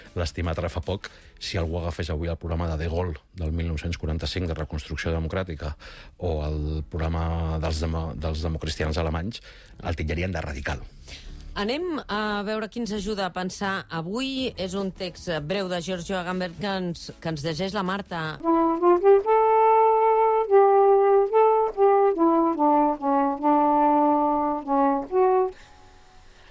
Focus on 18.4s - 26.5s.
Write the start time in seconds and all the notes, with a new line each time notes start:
18.40 E4
18.78 F4
19.00 G4
19.24 A4
20.46 G4
21.29 A4
21.74 G4
22.13 E4
22.55 D4
22.97 C#4
23.38 D4
24.63 C#4
25.09 F#4